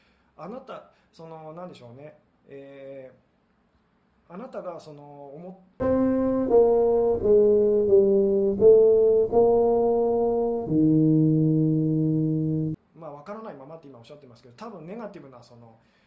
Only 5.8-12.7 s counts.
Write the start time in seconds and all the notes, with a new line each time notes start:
5.80 C4
6.49 A#3
7.22 G#3
7.87 G3
8.59 A3
9.32 A#3
10.67 D#3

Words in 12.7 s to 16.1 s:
まあ分からないままって今おっしゃってますけど多分ネガティブなその